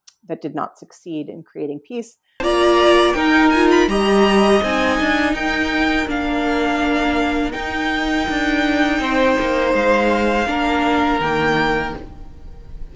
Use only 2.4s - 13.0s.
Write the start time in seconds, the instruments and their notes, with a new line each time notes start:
2.40 cello A#3, viola F4, violin D5 A#5
3.12 cello D#4, viola D#4, violin A#4 G5
3.49 viola F4, violin G#5
3.70 violin B5
3.87 cello G3, viola G4, violin D#5 A#5
4.63 cello C4, viola D#4, violin G#5
5.00 cello D4
5.33 cello D#4, violin A#4 G5
6.07 cello A#3, viola D4, violin F5
7.51 viola D#4, cello D#4, violin G5
8.29 cello D4
8.99 cello C4, violin C5
9.40 cello A#3
9.74 cello G#3, violin F5
10.46 cello A#3, viola D4, violin A#4
11.19 cello D#3, viola A#3, violin G5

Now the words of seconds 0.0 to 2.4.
that did not succeed in creating peace.